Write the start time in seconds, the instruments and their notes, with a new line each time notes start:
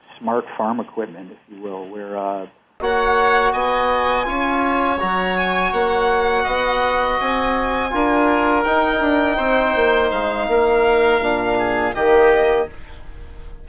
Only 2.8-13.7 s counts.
2.80 bassoon A#3, trombone F#4, oboe C#5, violin F#5
3.52 bassoon B3, oboe D#5, violin G#5
4.25 bassoon C#4, trombone F4, oboe C#5
4.99 bassoon F#3, trombone F#4, violin A#5
5.37 violin G#5
5.72 bassoon A#3, violin F#5
6.43 bassoon B3, oboe D#5
7.20 bassoon C4, violin G#5
7.90 bassoon D4, trombone F4, oboe A#4
8.63 bassoon D#4, trombone D#4, violin G5
9.00 bassoon D4
9.36 bassoon C4, oboe C5
9.75 bassoon A#3
10.11 bassoon G#3, violin F5
10.48 bassoon A#3, oboe A#4
11.20 bassoon A#2, trombone D4
11.58 oboe G#4
11.94 bassoon D#3, trombone A#3, oboe G4, violin D#5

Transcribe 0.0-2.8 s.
smart farm equipment, if you will, where uh,